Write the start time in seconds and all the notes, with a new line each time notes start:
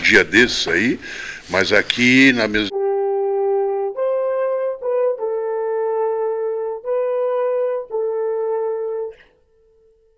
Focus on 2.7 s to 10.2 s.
2.70 G4
3.94 C5
4.81 B4
5.18 A4
6.83 B4
7.90 A4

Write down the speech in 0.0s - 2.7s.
dia desses aí, mas aqui na mesa